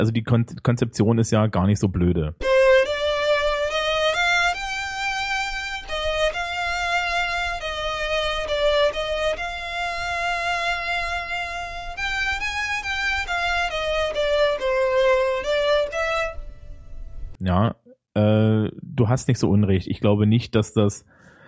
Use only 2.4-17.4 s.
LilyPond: \new Staff \with { instrumentName = "violin" } { \time 4/4 \tempo 4 = 138 c''4 d''2 dis''4 | f''4 g''2. | dis''4 f''2. | dis''2 d''4 dis''4 |
f''1~ | f''2 g''4 gis''4 | g''4 f''4 dis''4 d''4 | c''2 d''4 e''4 | }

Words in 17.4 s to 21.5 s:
Ja, äh, du hast nicht so Unrecht. Ich glaube nicht, dass das